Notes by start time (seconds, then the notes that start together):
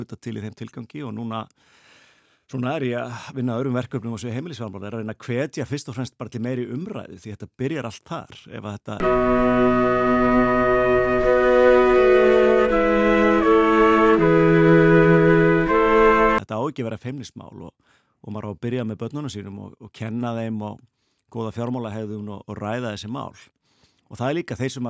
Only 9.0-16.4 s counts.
9.00 B2 B3 F#4 D#5
11.20 B3 F#4 B4
11.96 A3
12.69 G#3 E4 E5
13.41 A3 A4 C#5
14.17 E3 G#4 B4
15.68 A3 A4 C5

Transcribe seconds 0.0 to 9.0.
hluta til í þeim tilgangi og núna svona er ég að vinna öðrum verkefnum og svo heimilisfjármál er að reyna að hvetja fyrst og fremst bara til meiri umræðu því þetta byrjar allt þar. Ef að þetta,